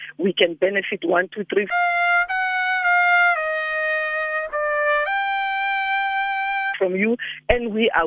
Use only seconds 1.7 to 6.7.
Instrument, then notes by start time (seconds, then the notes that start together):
trumpet
1.70 F5
2.28 F#5
2.83 F5
3.35 D#5
4.52 D5
5.05 G5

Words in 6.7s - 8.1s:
from you, and we are